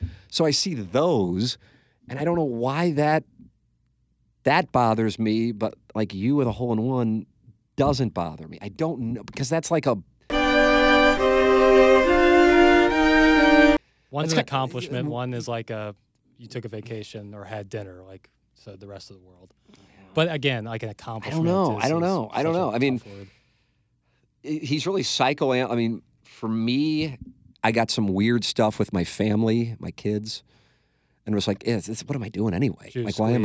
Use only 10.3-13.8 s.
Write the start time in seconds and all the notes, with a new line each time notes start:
10.30 B3 D4 D5 G5
11.17 C4 G4 C5 D#5
12.04 D4 F4 F5
12.50 A#4
12.89 D#4 G5
13.36 D4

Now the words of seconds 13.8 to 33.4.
One's an accomplishment. Uh, one is like a you took a vacation or had dinner, like so the rest of the world. But again, like an accomplishment. I don't know. is- I don't know. I don't know. I mean, word. he's really psycho. I mean, for me, I got some weird stuff with my family, my kids, and it was like, yeah, what am I doing anyway? Juice like, why am.